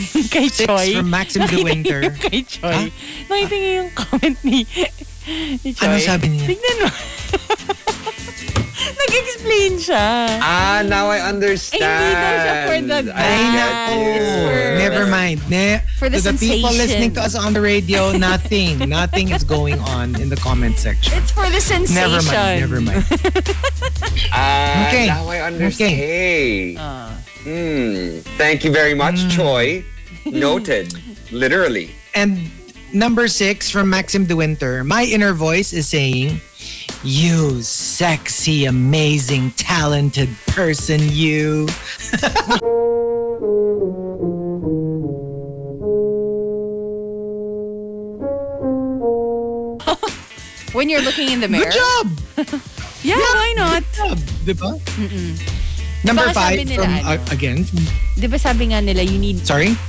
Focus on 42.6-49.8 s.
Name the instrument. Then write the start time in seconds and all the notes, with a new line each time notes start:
tuba
42.61 A#3
43.41 G#3
43.79 F#3
44.21 F3
44.62 D#3
45.01 C#3
45.80 G#3
48.20 C#4
48.61 C4
49.00 A#3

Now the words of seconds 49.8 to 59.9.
When you're looking in the mirror. Good job! Yeah, why not? job! Diba? Number five nila, from, uh, again, Di ba sabi nga nila, you need sorry?